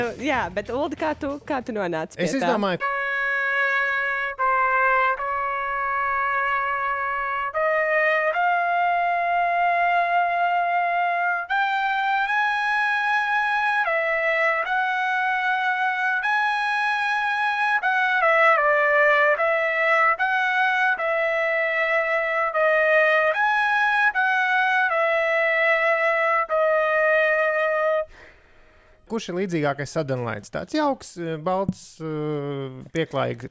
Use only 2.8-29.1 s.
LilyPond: \new Staff \with { instrumentName = "trumpet" } { \time 4/4 \tempo 4 = 76 cis''2 c''4 cis''4~ | cis''2 dis''4 f''4~ | f''2. g''4 | gis''2 e''4 fis''4~ |
fis''4 gis''2 fis''8 e''8 | d''4 e''4 fis''4 e''4~ | e''4 dis''4 gis''4 fis''4 | e''2 dis''2 | }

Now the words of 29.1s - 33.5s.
kurš ir līdzīgākais sadalījums. Tāds jauks, eh, balts, eh, pieklājīgs